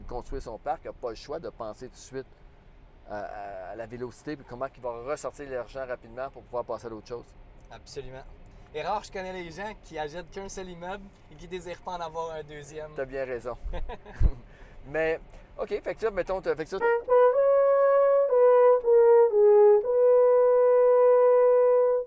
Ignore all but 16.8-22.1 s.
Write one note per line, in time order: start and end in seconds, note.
16.80 17.03 A#4
17.08 17.32 B4
17.32 18.29 C#5
18.29 18.79 B4
18.83 19.30 A#4
19.30 19.80 G#4
19.83 22.07 B4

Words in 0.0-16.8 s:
de construire son parc n'a pas le choix de penser tout de suite à, à- à la vélocité puis comment il va ressortir l'argent rapidement pour pouvoir passer à l'autre chose. Absolument. Et rare, je connais les gens qui achètent qu'un seul immeuble et qui désirent pas en avoir un deuxième. Tu as bien raison. Mais, OK, fait que ça, mettons, t'as- fait que ça,